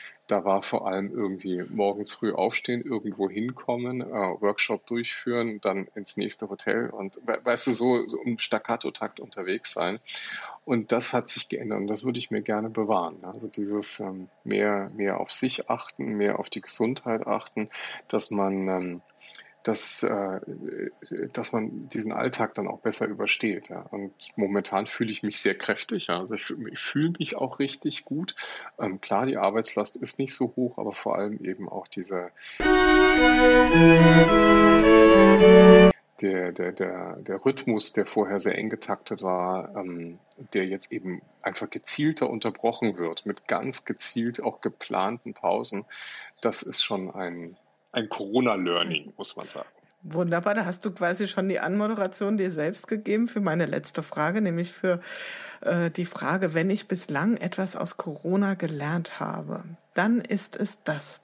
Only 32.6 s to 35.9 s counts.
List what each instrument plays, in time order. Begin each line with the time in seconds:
32.60 cello D#4, viola D#4, violin F#4 F#5
33.16 cello B3, violin B4
33.71 cello E3, viola E4, violin G#5
33.97 viola D#4, violin F#5
34.27 cello G#3, viola E4, violin E5
34.79 cello A3, violin A4 C#5
35.13 cello G3
35.38 cello F#3, viola A3, violin D5